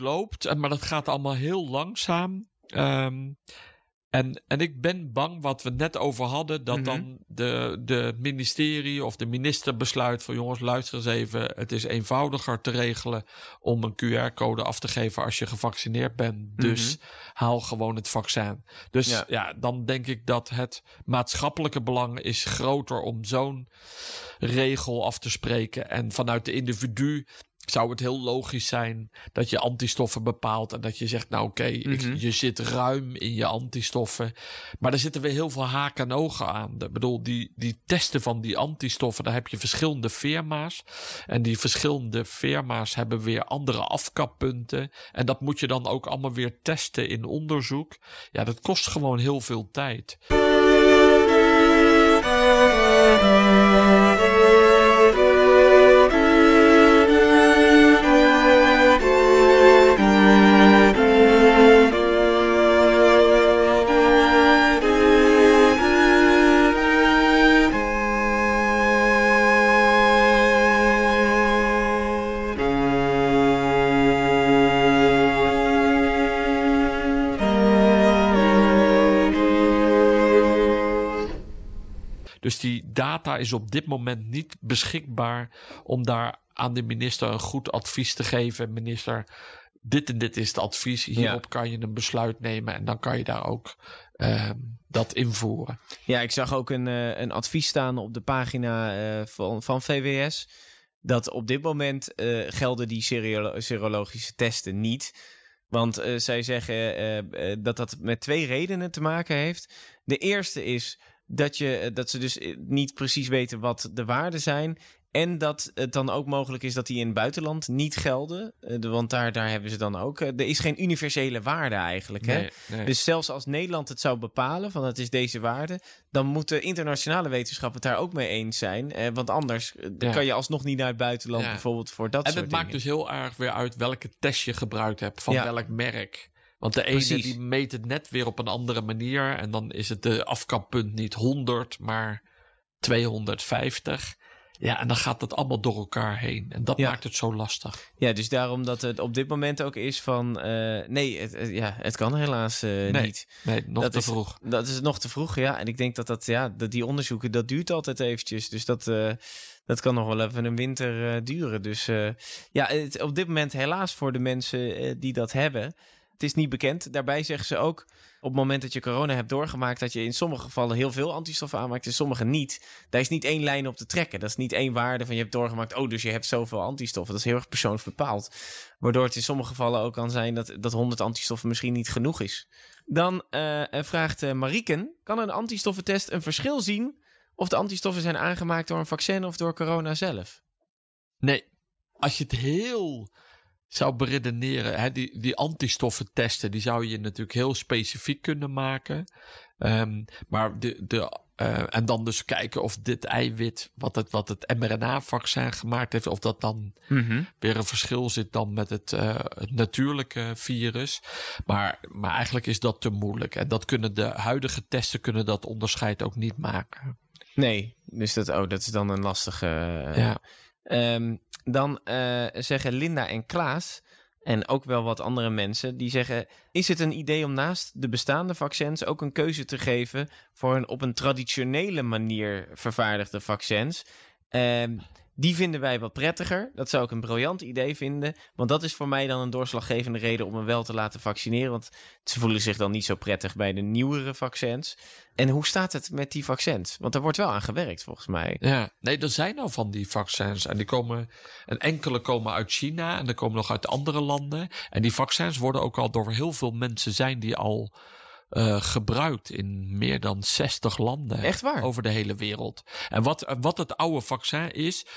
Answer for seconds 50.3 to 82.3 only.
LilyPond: <<
  \new Staff \with { instrumentName = "violin" } { \time 4/4 \tempo 4 = 62 d''4 e''4 fis''4 e''4~ | e''4 d''4 e''4 fis''4 | g''4 a''4 g''4 f''4 | d''2 g''4 gis''4~ |
gis''4 g''4 gis''2~ | gis''2. f''4~ | f''1 | dis''4 cis''4 c''2 | }
  \new Staff \with { instrumentName = "violin" } { \time 4/4 a'2 d''2 | cis''4 b'4 a'2 | b'4 c''4 ais'4 a'4 | f'2 ais'4 gis'4 |
ais'2 c''2~ | c''2. gis'4~ | gis'1 | ais'2 gis'2 | }
  \new Staff \with { instrumentName = "viola" } { \time 4/4 fis'4 e'4 b'2 | a'4 fis'4 e'4 d'4~ | d'4 fis'4 d'4 c'4 | ais2 d'4 dis'4 |
f'4 dis'2.~ | dis'2. cis'4~ | cis'1 | ais4 dis'2. | }
  \new Staff \with { instrumentName = "cello" } { \time 4/4 d'4 cis'4 b8 a8 g4 | a4 b4 cis'4 d'4 | b4 a4 g4 a4 | ais2. c'4 |
d'4 dis'4 gis2~ | gis2. cis4~ | cis2 cis'2 | g2 gis2 | }
>>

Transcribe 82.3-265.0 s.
Dus die data is op dit moment niet beschikbaar om daar aan de minister een goed advies te geven. Minister, dit en dit is het advies. Hierop kan je een besluit nemen en dan kan je daar ook ehm, dat invoeren. Ja, ik zag ook een, eh, een advies staan op de pagina eh, van, van VWS. Dat op dit moment eh, gelden die seriolo- serologische testen niet. Want zij zeggen dat dat met twee redenen te maken heeft. De eerste is dat, je, dat ze dus niet precies weten wat de waarden zijn. En dat het dan ook mogelijk is dat die in het buitenland niet gelden. Eh, want daar, daar hebben ze dan ook. eh, er is geen universele waarde eigenlijk. Hè? Nee, nee. Dus zelfs als Nederland het zou bepalen van het is deze waarde, dan moeten internationale wetenschappen het daar ook mee eens zijn. Eh, want anders dan Ja. kan je alsnog niet naar het buitenland Ja. bijvoorbeeld voor dat en soort het maakt dingen. dus heel erg weer uit welke test je gebruikt hebt, van Ja. welk merk. Want de ene Precies. die meet het net weer op een andere manier. En dan is het de afkappunt niet 100, maar 250. Ja, en dan gaat het allemaal door elkaar heen. En dat Ja. maakt het zo lastig. Ja, dus daarom dat het op dit moment ook is van eh, nee, het, ja, het kan helaas eh, Nee. niet. Nee, nog Dat te is- vroeg. Dat is nog te vroeg, ja. En ik denk dat, dat, ja, dat die onderzoeken, dat duurt altijd eventjes. Dus dat, eh, dat kan nog wel even een winter duren. Dus ja, het, op dit moment helaas voor de mensen die dat hebben. Het is niet bekend. Daarbij zeggen ze ook, op het moment dat je corona hebt doorgemaakt, dat je in sommige gevallen heel veel antistoffen aanmaakt, in sommige niet. Daar is niet één lijn op te trekken. Dat is niet één waarde van je hebt doorgemaakt, oh, dus je hebt zoveel antistoffen. Dat is heel erg persoonsbepaald. Waardoor het in sommige gevallen ook kan zijn dat, dat 100 antistoffen misschien niet genoeg is. Dan eh, vraagt eh, Mariken: kan een antistoffentest een verschil zien of de antistoffen zijn aangemaakt door een vaccin of door corona zelf? Nee, als je het heel zou beredeneren, hè, die, die antistoffentesten, die zou je natuurlijk heel specifiek kunnen maken. Ehm, maar de, de, eh, en dan dus kijken of dit eiwit, wat het, wat het mRNA-vaccin gemaakt heeft, of dat dan weer een verschil zit dan met het, eh, het natuurlijke virus. Maar, maar eigenlijk is dat te moeilijk. En dat kunnen de huidige testen kunnen dat onderscheid ook niet maken. Nee, dus dat, oh, dat is dan een lastige. eh, ja. Ehm, dan eh, zeggen Linda en Klaas. En ook wel wat andere mensen die zeggen: Is het een idee om naast de bestaande vaccins ook een keuze te geven voor een op een traditionele manier vervaardigde vaccins? Ehm, die vinden wij wat prettiger. Dat zou ik een briljant idee vinden. Want dat is voor mij dan een doorslaggevende reden om me wel te laten vaccineren. Want ze voelen zich dan niet zo prettig bij de nieuwere vaccins. En hoe staat het met die vaccins? Want er wordt wel aan gewerkt volgens mij. Ja, nee, er zijn al van die vaccins. En die komen, en enkele komen uit China en er komen nog uit andere landen. En die vaccins worden ook al door heel veel mensen zijn die al eh, gebruikt in meer dan 60 landen. Echt waar? Over de hele wereld. En wat, wat het oude vaccin is,